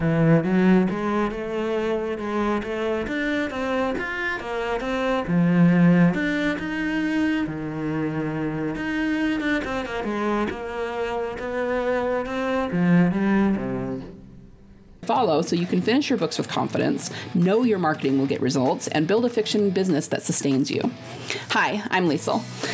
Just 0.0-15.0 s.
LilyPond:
\new Staff \with { instrumentName = "cello" } { \time 4/4 \tempo 4 = 137 e4 fis4 gis4 a4~ | a4 gis4 a4 d'4 | c'4 f'4 ais4 c'4 | f2 d'4 dis'4~ |
dis'4 dis2. | dis'4. d'8 c'8 ais8 gis4 | ais2 b2 | c'4 f4 g4 c4 | }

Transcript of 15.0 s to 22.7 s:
follow so you can finish your books with confidence, know your marketing will get results, and build a fiction business that sustains you. Hi, I'm Liesl,